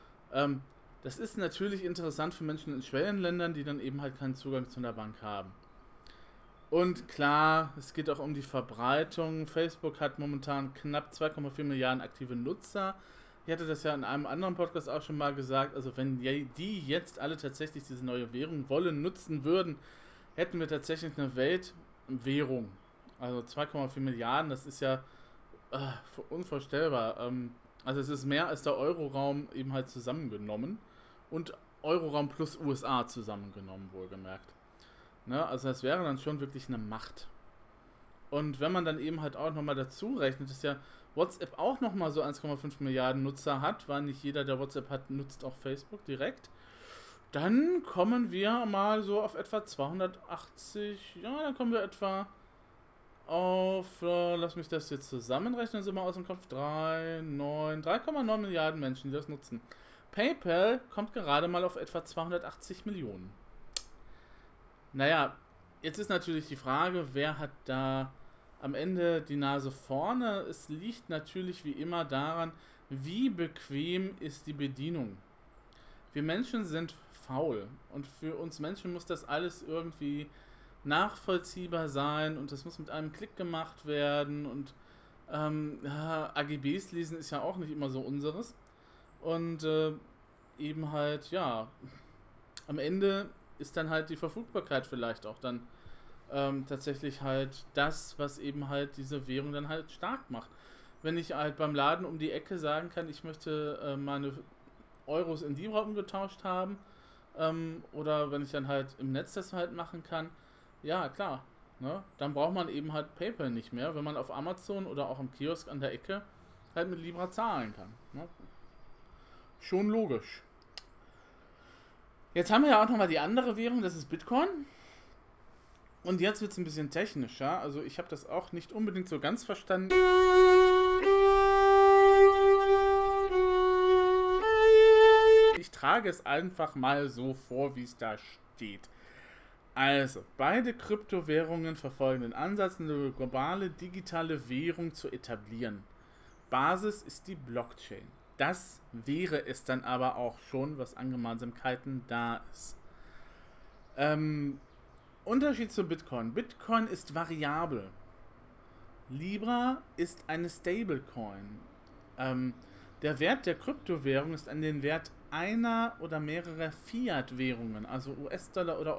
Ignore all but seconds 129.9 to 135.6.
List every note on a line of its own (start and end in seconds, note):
129.90 131.02 F#4
131.03 133.30 G4
133.30 134.41 F#4
134.41 135.54 A4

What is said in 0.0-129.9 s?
Ähm, das ist natürlich interessant für Menschen in Schwellenländern, die dann eben halt keinen Zugang zu einer Bank haben. Und klar, es geht auch um die Verbreitung. Facebook hat momentan knapp 2,4 Milliarden aktive Nutzer. Ich hatte das ja in einem anderen Podcast auch schon mal gesagt. Also wenn die jetzt alle tatsächlich diese neue Währung wollen, nutzen würden, hätten wir tatsächlich eine Weltwährung. Also 2,4 Milliarden, das ist ja äh, unvorstellbar. Ähm, also es ist mehr als der Euroraum eben halt zusammengenommen. Und Euroraum plus USA zusammengenommen, wohlgemerkt. Ne? Also das wäre dann schon wirklich eine Macht. Und wenn man dann eben halt auch nochmal dazu rechnet, dass ja WhatsApp auch nochmal so 1,5 Milliarden Nutzer hat, weil nicht jeder, der WhatsApp hat, nutzt auch Facebook direkt, dann kommen wir mal so auf etwa 280, ja, dann kommen wir etwa auf, äh, lass mich das jetzt zusammenrechnen, sind wir aus dem Kopf, 3, 9, 3,9 Milliarden Menschen, die das nutzen. PayPal kommt gerade mal auf etwa 280 Millionen. Naja, jetzt ist natürlich die Frage, wer hat da am Ende die Nase vorne? Es liegt natürlich wie immer daran, wie bequem ist die Bedienung. Wir Menschen sind faul und für uns Menschen muss das alles irgendwie nachvollziehbar sein und das muss mit einem Klick gemacht werden und ähm, ja, AGBs lesen ist ja auch nicht immer so unseres. Und äh, eben halt, ja, am Ende ist dann halt die Verfügbarkeit vielleicht auch dann ähm, tatsächlich halt das, was eben halt diese Währung dann halt stark macht. Wenn ich halt beim Laden um die Ecke sagen kann, ich möchte äh, meine Euros in Libra umgetauscht haben, ähm, oder wenn ich dann halt im Netz das halt machen kann, ja klar, ne? dann braucht man eben halt PayPal nicht mehr, wenn man auf Amazon oder auch im Kiosk an der Ecke halt mit Libra zahlen kann. Ne? Schon logisch. Jetzt haben wir ja auch nochmal die andere Währung, das ist Bitcoin. Und jetzt wird es ein bisschen technischer. Also ich habe das auch nicht unbedingt so ganz verstanden.